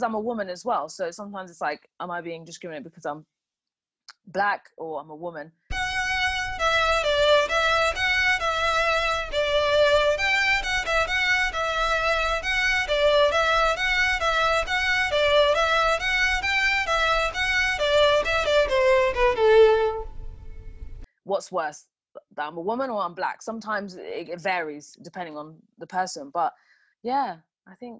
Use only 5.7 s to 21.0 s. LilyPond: \new Staff \with { instrumentName = "violin" } { \time 4/4 \tempo 4 = 134 fis''2 e''4 d''4 | e''4 fis''4 e''2 | d''2 g''4 fis''8 e''8 | fis''4 e''2 fis''4 |
d''4 e''4 fis''4 e''4 | fis''4 d''4 e''4 fis''4 | g''4 e''4 fis''4 d''4 | e''8 d''8 c''4 b'8 a'4. | }